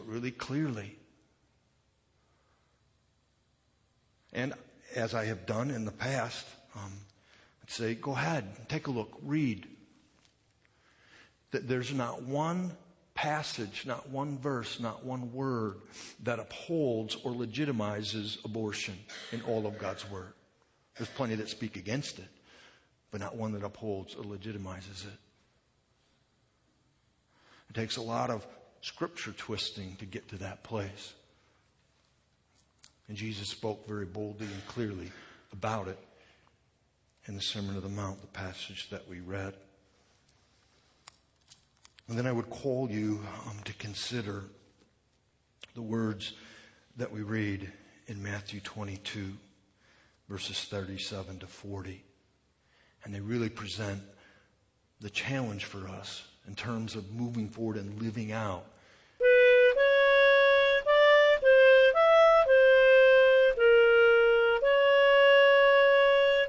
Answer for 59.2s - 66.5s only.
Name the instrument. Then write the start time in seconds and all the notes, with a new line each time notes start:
clarinet
59.20 B4
59.75 C#5
60.85 D5
61.42 C5
61.93 E5
62.46 C5
63.57 A#4
64.61 C#5